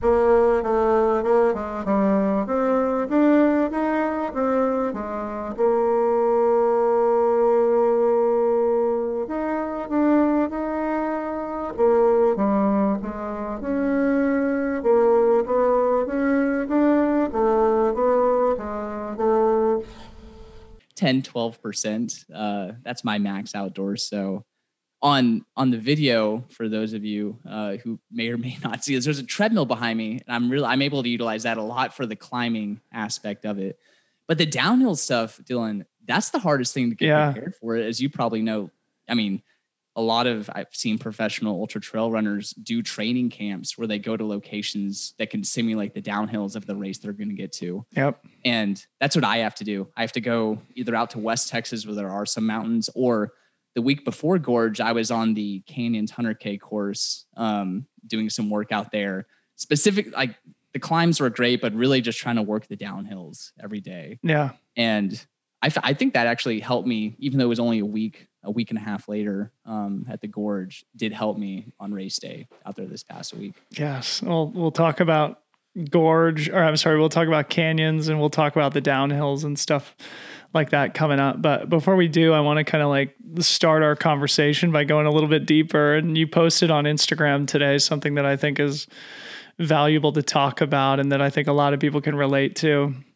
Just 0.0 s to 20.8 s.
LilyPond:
\new Staff \with { instrumentName = "bassoon" } { \time 4/4 \tempo 4 = 97 ais4 a4 ais8 gis8 g4 | c'4 d'4 dis'4 c'4 | gis4 ais2.~ | ais2. dis'4 |
d'4 dis'2 ais4 | g4 gis4 cis'2 | ais4 b4 cis'4 d'4 | a4 b4 gis4 a4 | }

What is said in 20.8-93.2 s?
10, 12%. Uh, that's my max outdoors. So on on the video for those of you uh, who may or may not see this there's a treadmill behind me and i'm really i'm able to utilize that a lot for the climbing aspect of it. But the downhill stuff dylan that's the hardest thing to get yeah. prepared for as you probably know. I mean a lot of i've seen professional ultra trail runners do training camps where they go to locations that can simulate the downhills of the race they're going to get to. Yep. And that's what i have to do. I have to go either out to west texas where there are some mountains or the week before Gorge, I was on the Canyons 100K course, um, doing some work out there. Specific, like the climbs were great, but really just trying to work the downhills every day. Yeah. And I, f- I think that actually helped me, even though it was only a week, a week and a half later um, at the Gorge, did help me on race day out there this past week. Yes. Well, we'll talk about Gorge, or I'm sorry, we'll talk about canyons and we'll talk about the downhills and stuff like that coming up. But before we do, I want to kind of like start our conversation by going a little bit deeper. And you posted on Instagram today something that I think is valuable to talk about and that I think a lot of people can relate to.